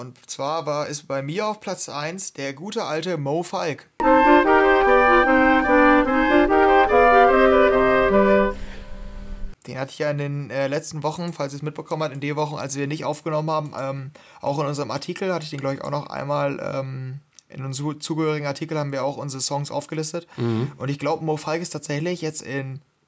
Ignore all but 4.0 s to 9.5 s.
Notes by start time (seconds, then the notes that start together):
4.00 C4 D#4 C5 A5
4.24 D4 F4
4.43 D#4 G4 A#4 G5
4.62 C5
4.84 B3 D5
5.07 F4
5.23 C4 D#4 C5
5.63 B3 D4 D5
6.03 C4 D#4 C5 G#5
6.29 D4 F4
6.47 D#4 G4 A#4 G5
6.66 C5
6.86 B3 G#4 D5 F5
7.11 G4
7.27 C4 C5 D#5
7.51 B4 D5
7.70 C3 C5 D#5
8.09 G3 B4 D5